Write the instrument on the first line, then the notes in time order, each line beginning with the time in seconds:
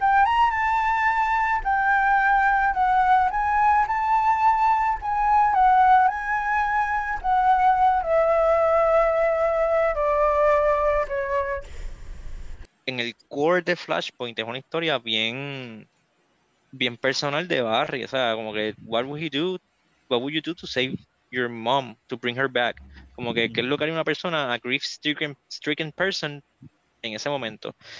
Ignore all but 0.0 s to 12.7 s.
flute
0.00 G5
0.25 A#5
0.50 A5
1.64 G5
2.73 F#5
3.30 G#5
3.87 A5
5.02 G#5
5.54 F#5
6.07 G#5
7.21 F#5
8.02 E5
9.94 D5
11.08 C#5